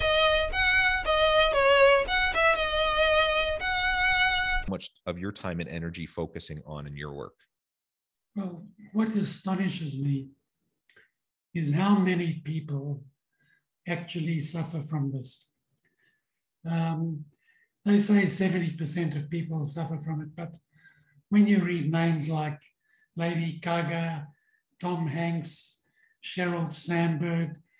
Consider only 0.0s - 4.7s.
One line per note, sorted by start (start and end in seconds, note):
0.00 0.49 D#5
0.52 1.03 F#5
1.05 1.53 D#5
1.53 2.05 C#5
2.07 2.33 F#5
2.34 2.55 E5
2.55 3.59 D#5
3.59 4.63 F#5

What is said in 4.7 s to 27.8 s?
much of your time and energy focusing on in your work? Well, what astonishes me is how many people actually suffer from this. Um, they say 70% of people suffer from it, but when you read names like Lady Gaga, Tom Hanks, Sheryl Sandberg